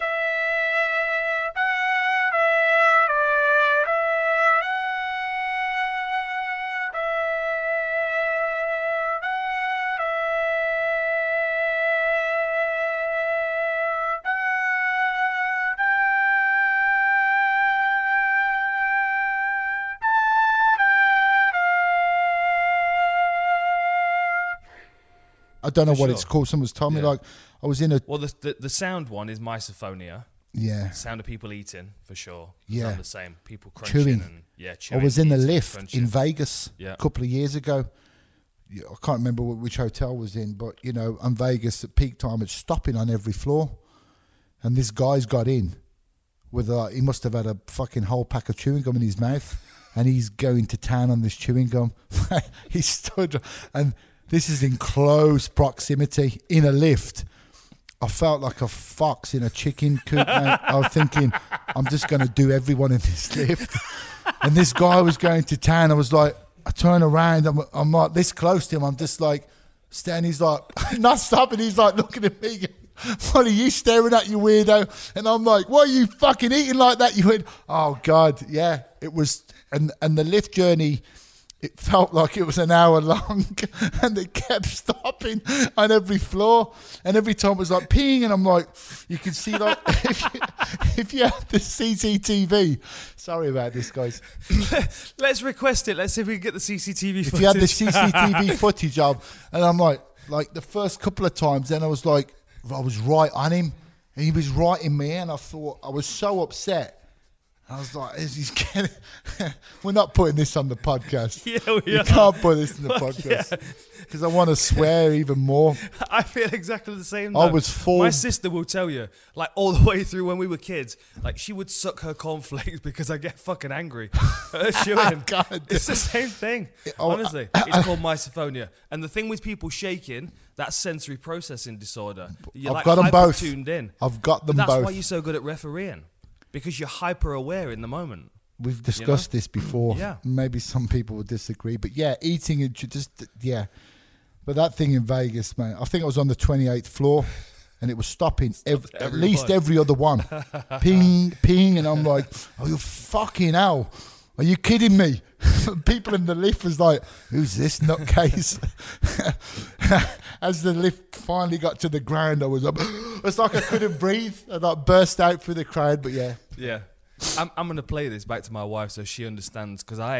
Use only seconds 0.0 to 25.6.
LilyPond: \new Staff \with { instrumentName = "trumpet" } { \time 4/4 \tempo 4 = 78 e''2 fis''4 e''4 | d''4 e''4 fis''2~ | fis''4 e''2. | fis''4 e''2.~ |
e''2~ e''8 fis''4.~ | fis''8 g''2.~ g''8~ | g''2 a''4 g''4 | f''1 | }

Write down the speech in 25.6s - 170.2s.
I don't know what sure. it's called. Someone's told me like I was in a well, the, the the sound one is misophonia. yeah. Sound of people eating for sure. Yeah. I'm the same. People crunching Chewing. and yeah, I was in the lift crunching. in Vegas Yeah. a couple of years ago. I can't remember which hotel was in, but you know, in Vegas at peak time, it's stopping on every floor, and this guy's got in with a. He must have had a fucking whole pack of chewing gum in his mouth, and he's going to town on this chewing gum. he stood, and this is in close proximity in a lift. I felt like a fox in a chicken coop. I was thinking, I'm just going to do everyone in this lift. And this guy was going to town. I was like, I turn around. I'm, I'm like this close to him. I'm just like, standing. He's like, not stopping. He's like looking at me. What are you staring at, you weirdo? And I'm like, what are you fucking eating like that? You went, oh God, yeah. It was, and and the lift journey it felt like it was an hour long and it kept stopping on every floor and every time it was like peeing and I'm like you can see like if you, if you had the CCTV sorry about this guys Let's request it. Let's see if we can get the CCTV if footage. you had the CCTV footage of and I'm like like the first couple of times then I was like I was right on him and he was right in me and I thought I was so upset I was like, is he's getting? We're not putting this on the podcast. Yeah, we you are. can't put this in the podcast because I want to swear even more. I feel exactly the same. I was full- My sister will tell you, like all the way through when we were kids, like she would suck her cornflakes because I get fucking angry. at her. God. it's the same thing. Oh, Honestly, it's called misophonia. And the thing with people shaking, that's sensory processing disorder. You're I've like them both. tuned in. I've got But them that's both. why you're so good at refereeing because you're hyper aware in the moment. We've discussed this before. Yeah. Maybe some people would disagree, but yeah, eating it just yeah. But that thing in Vegas, man, I think I was on the 28th floor, and it was stopping ev- at least every other one, ping, ping, and I'm like, oh, you fucking hell. Are you kidding me? People in the lift was like, "Who's this nutcase?" As the lift finally got to the ground, I was like, "It's like I couldn't breathe." I like burst out through the crowd. But yeah, Yeah. I'm, I'm going to play this back to my wife so she understands because I